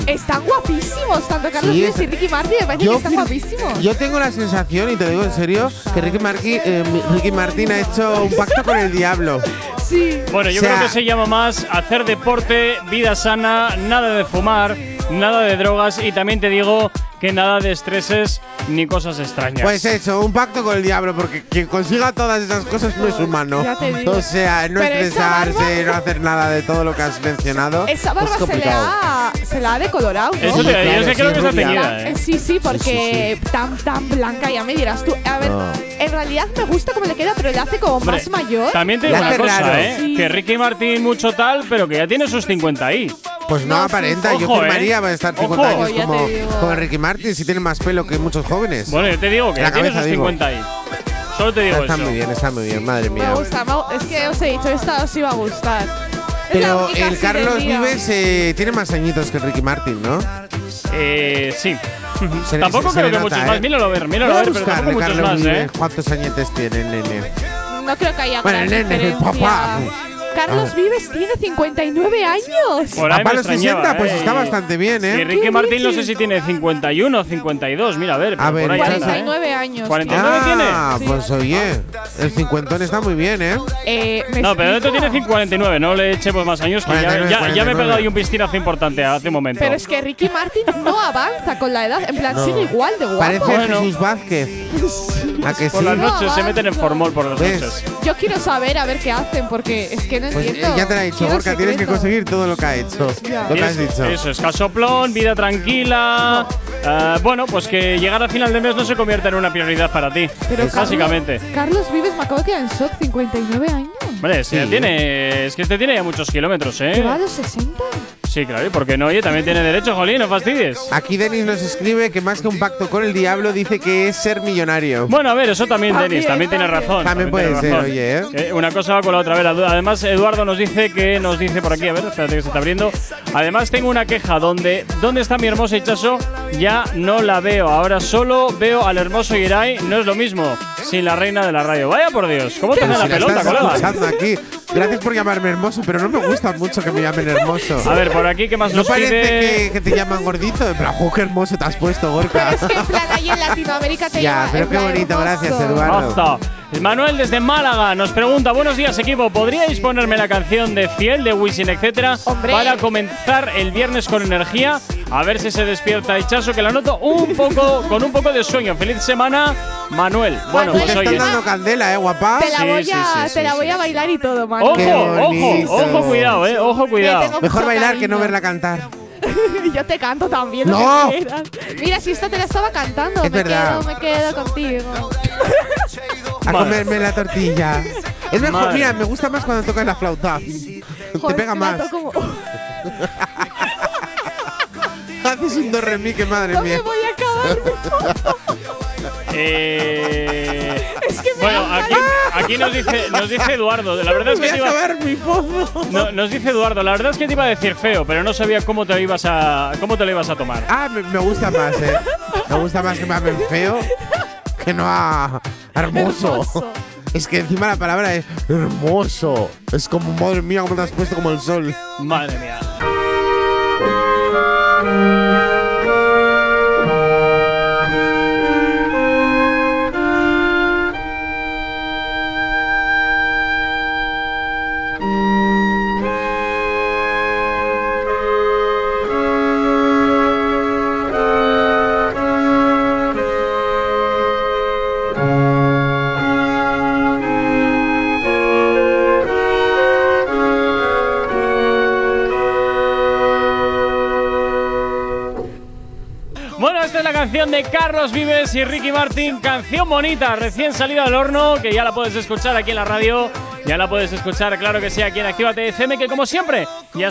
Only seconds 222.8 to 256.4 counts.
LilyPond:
<<
  \new Staff \with { instrumentName = "oboe" } { \time 4/4 \tempo 4 = 59 dis''4. f''8 g''4 f''4 | g''2 gis''4 f''4 | g''1 | ais''4 gis''2 dis''4 |
e''2 fis''4 e''4 | dis''2 f''2 | gis''2 fis''4 f''4 | fis''4 dis''2. | }
  \new Staff \with { instrumentName = "flute" } { \time 4/4 ais'4 c''8 d''8 dis''4 d''4 | dis''4 ais'4 c''4 ais'4~ | ais'1~ | ais'4 c''2. |
cis''2 dis''4 cis''4 | c''2 cis''4 gis'4~ | gis'4 cis''8 c''8 ais'8 c''8 cis''4~ | cis''4 b'2. | }
  \new Staff \with { instrumentName = "clarinet" } { \time 4/4 g'4 gis'4 ais'2~ | ais'4 dis'2 f'4 | dis'1~ | dis'2. gis'4~ |
gis'2 a'4 gis'4~ | gis'2. cis'4 | dis'4 f'4 fis'4 gis'4 | fis'1 | }
  \new Staff \with { instrumentName = "double bass" } { \time 4/4 dis'4 gis4 g8 gis8 ais4 | dis4 dis'8 d'8 c'4 d'4 | dis'1 | g4 gis2. |
cis'2 c'4 cis'4 | gis2 cis4 cis'4 | c'4 ais4 dis'4 cis'8 b8 | ais4 b2. | }
>>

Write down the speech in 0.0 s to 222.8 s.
están guapísimos, tanto Carlos Vives es- y Ricky Martin, me parece que están guapísimos. yo tengo la sensación, y te digo en serio, que Ricky, Marqui- eh, Ricky Martin ha hecho un pacto con el diablo. Sí. Bueno, yo O sea- creo que se llama más hacer deporte, vida sana, nada de fumar, nada de drogas y también te digo que nada de estreses ni cosas extrañas. Pues eso, un pacto con el diablo, porque quien consiga todas esas cosas no es humano. Ya te digo. O sea, no Pero esa estresarse, barba- no hacer nada de todo lo que has mencionado. Esa es barba se le, complicado. ha, se la ha decolorado, ¿no? Eso te digo, yo sí, creo que está teñida, Eh. Sí, sí, porque tan tan blanca, ya me dirás tú. A ver, No. en realidad me gusta cómo le queda, pero le hace como Hombre, más mayor. También te digo una cosa, raro. ¿eh? Sí. Que Ricky Martin mucho tal, pero que ya tiene sus 50 ahí. Pues no, No, aparenta, sí. yo Ojo, firmaría ¿eh? para estar Ojo. 50 años Ya te como, Ricky Martin, si tiene más pelo que muchos jóvenes. Bueno, yo te digo que La tiene cabeza, esos digo. 50 ahí. Solo te digo está eso. muy bien, está muy bien, madre Me mía. gusta, me- es que os he dicho, esta os iba a gustar. Pero el Carlos. Vives eh, tiene más añitos que el Ricky Martin, ¿no? Eh, sí. Se tampoco se- creo que nota, muchos ¿eh? más. Míralo a ver, míralo a a ver, pero tampoco muchos Carlos más, Vives, ¿eh? ¿Cuántos añetes tiene el nene? No creo que haya Bueno, el nene, el diferencia. papá. Carlos Ah. Vives tiene 59 años. Por ahí me los extrañaba, 60, pues ¿eh? está bastante bien, Y ¿eh? Ricky Martin no sé si tiene 51 o 52. Mira, a ver. A ver, por ahí anda, ¿eh? 49 años. 49 Ah, tiene. pues oye, el cincuentón está muy bien, ¿eh? Eh, ¿me No, pero dentro explico? tiene 49, no le echemos más años, que ya, 49, ya, ya me he 49. pegado ahí un pistinazo importante hace un momento. Pero es que Ricky Martin no avanza con la edad. En plan, No. sigue igual de guapo. Parece Bueno. Jesús Vázquez. ¿A que sí? por las noches No, se meten en formol por las ¿Ves? noches. Yo quiero saber a ver qué hacen, porque es que no Pues eh, ya te lo he dicho, Gorka, tienes que conseguir todo lo que ha hecho. Lo que has Es- dicho. Eso es casoplón, vida tranquila. eh, bueno, pues que llegar a final de mes no se convierta en una prioridad para ti. Pero Es básicamente. Carlos, Carlos Vives me acabo de quedar en shock, 59 años. Hombre, si Sí. tiene, es que este tiene ya muchos kilómetros, ¿eh? ¿Lleva a los 60? Sí, claro, y por qué no, oye, también tiene derecho, Jolín, no fastidies. Aquí Denis nos escribe que más que un pacto con el diablo dice que es ser millonario. Bueno, a ver, eso también, Denis, también tiene razón. También puede ser, razón. oye, ¿eh? Eh, Una cosa va con la otra. A ver, además, Eduardo nos dice que nos dice por aquí, a ver, espérate que se está abriendo. Además, tengo una queja donde, ¿dónde está mi hermoso Hichazo? Ya no la veo. Ahora solo veo al hermoso Irai. No es lo mismo sin la reina de la radio. Vaya por Dios, ¿cómo te da la si la pelota, estás colega? aquí. Gracias por llamarme hermoso, pero no me gusta mucho que me llamen hermoso. A ver, por aquí, ¿qué más ¿No nos parece pide? que, que te llaman gordito? Pero, jo, qué hermoso te has puesto, Gorka. Es que en plan ahí en Latinoamérica te Ya, pero qué bonito, hermoso. gracias, Eduardo. Manuel desde Málaga nos pregunta, buenos días equipo, ¿podríais ponerme la canción de Fiel, de Wisin, etcétera, Hombre. para comenzar el viernes con energía? A ver si se despierta Hichazo, que la noto un poco, con un poco de sueño. Feliz semana, Manuel. Bueno, Manuel, Te pues están dando candela, ¿eh, guapa? Te la voy sí, a, sí, te la voy a bailar y todo, Manu. Ojo, Qué ojo, ojo, cuidado, eh, ojo, Me cuidado. Mejor bailar que no verla cantar. Yo te canto también. No. Lo que quieras. Mira, si esta te la estaba cantando, Es me verdad. quedo, me quedo contigo. A comerme la tortilla. Es mejor, Madre. mira, me gusta más cuando tocas la flauta. Te pega me más. Haces un do re mi que madre No me mía. voy a acabar. Eh, Es que me bueno, aquí, aquí nos dice, nos dice Eduardo. La verdad es Voy que a te iba, mi pozo. no- nos dice Eduardo. La verdad es que te iba a decir feo, pero no sabía cómo te lo ibas a, cómo te lo ibas a tomar. Ah, me, me gusta más, eh. Me gusta más que me llamen feo que no a hermoso. Hermoso. Es que encima la palabra es hermoso. Es como, madre mía, como te has puesto como el sol. Madre mía.